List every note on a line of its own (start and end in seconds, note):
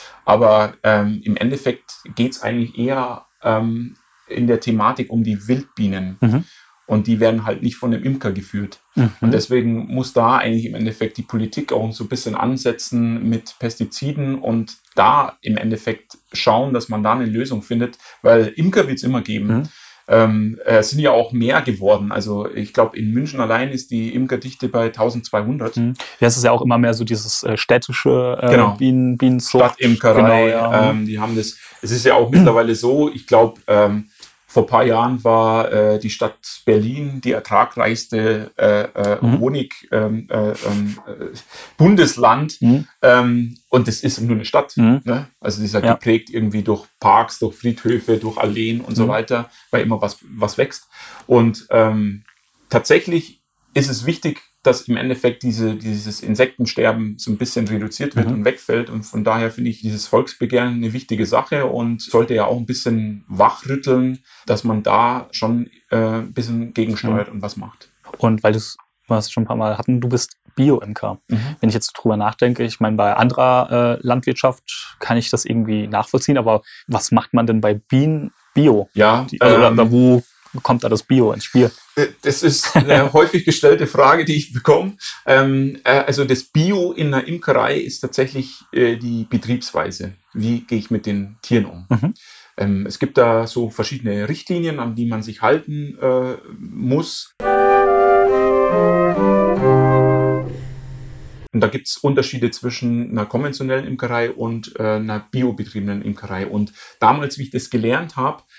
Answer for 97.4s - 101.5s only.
97.40 98.26 B3
97.40 98.70 G4
97.40 98.27 D5
97.40 97.86 G5
97.86 98.29 F5
98.28 98.69 C4
98.28 99.14 C5
98.28 98.50 D#5
98.50 98.71 D5
98.69 99.13 F3
98.69 98.92 G#4
98.69 99.14 D#5
98.94 99.14 F4
99.14 99.57 G3
99.14 99.36 D4
99.14 99.58 B4
99.14 99.57 D5
99.37 99.46 D#4
99.46 99.57 F4
99.57 100.44 C3
99.57 100.44 D#4
99.57 100.44 G4
99.57 100.47 C5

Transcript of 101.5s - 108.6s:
Und da gibt es Unterschiede zwischen einer konventionellen Imkerei und äh, einer biobetriebenen Imkerei. Und damals, wie ich das gelernt habe,